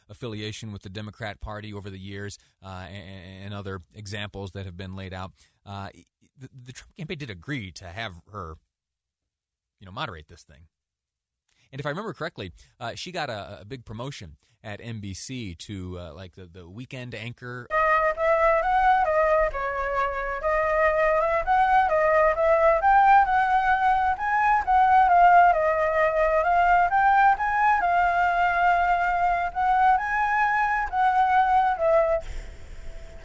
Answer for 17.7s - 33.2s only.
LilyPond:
\new Staff \with { instrumentName = "flute" } { \time 4/4 \tempo 4 = 132 dis''4 e''4 fis''4 dis''4 | cis''2 dis''4.~ dis''16 e''16~ | e''16 fis''4 dis''4 e''4 g''8.~ | g''16 fis''2 gis''4 fis''8.~ |
fis''16 f''4 dis''2 f''8.~ | f''16 g''4 gis''4 f''4.~ f''16~ | f''2 fis''4 gis''4~ | gis''4 fis''2 e''4 | }